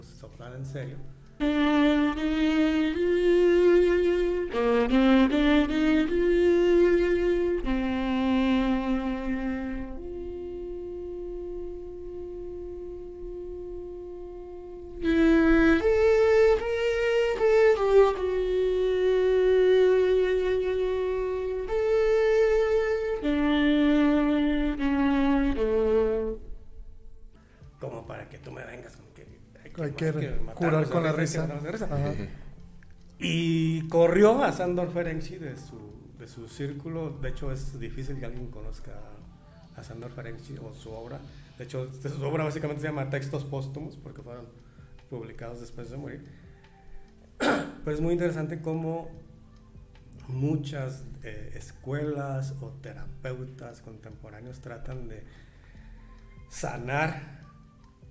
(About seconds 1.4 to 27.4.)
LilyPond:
\new Staff \with { instrumentName = "viola" } { \time 4/4 \tempo 4 = 77 d'4 dis'4 f'2 | ais8 c'8 d'8 dis'8 f'2 | c'2. f'4~ | f'1~ |
f'4. e'4 a'4 ais'8~ | ais'8 a'8 g'8 fis'2~ fis'8~ | fis'2 a'2 | d'2 cis'4 a4 | }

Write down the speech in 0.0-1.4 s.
soplado en serio,